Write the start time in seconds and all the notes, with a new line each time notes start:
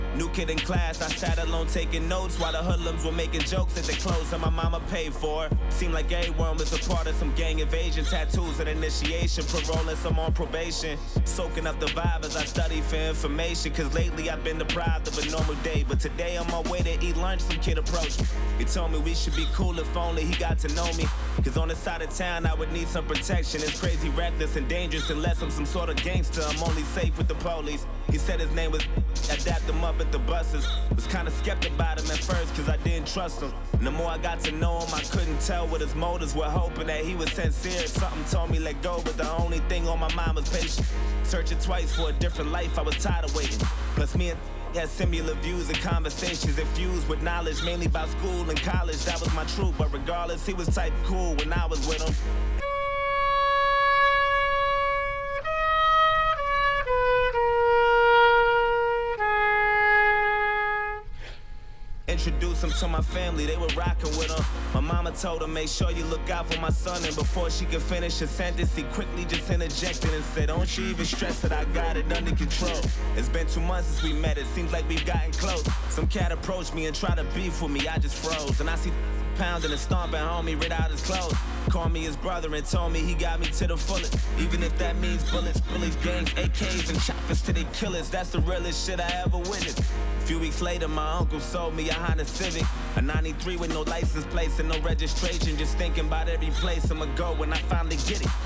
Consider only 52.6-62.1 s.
52.60 C#5
55.43 D#5
56.36 C#5
56.85 B4
57.33 A#4
59.18 G#4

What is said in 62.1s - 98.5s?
Introduced him to my family, they were rocking with him. My mama told him, make sure you look out for my son. And before she could finish a sentence, he quickly just interjected and said, Don't you even stress that I got it under control. It's been two months since we met, it seems like we've gotten close. Some cat approached me and tried to beef with me, I just froze. And I see pounding and stomping, homie, rid out his clothes. Called me his brother and told me he got me to the fullest. Even if that means bullets, bullies, gangs, AKs, and choppers to the killers. That's the realest shit I ever witnessed. A few weeks later, my uncle sold me a Honda Civic. A 93 with no license plates and no registration. Just thinking about every place I'ma go when I finally get it.